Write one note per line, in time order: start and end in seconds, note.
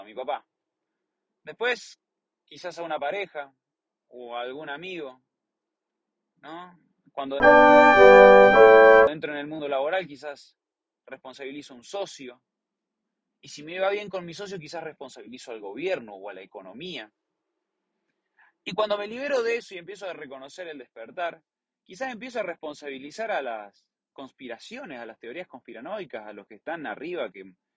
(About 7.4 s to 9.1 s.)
7.40 7.95 B3
7.40 7.96 D4
7.40 8.54 D5
7.40 9.07 G5
7.95 8.51 G3
7.95 8.52 B3
8.52 9.07 A3
8.52 9.07 E4
8.52 9.07 C#5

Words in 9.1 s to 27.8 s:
entro en el mundo laboral quizás responsabilizo a un socio. Y si me va bien con mi socio quizás responsabilizo al gobierno o a la economía. Y cuando me libero de eso y empiezo a reconocer el despertar, quizás empiezo a responsabilizar a las conspiraciones, a las teorías conspiranoicas, a los que están arriba, que,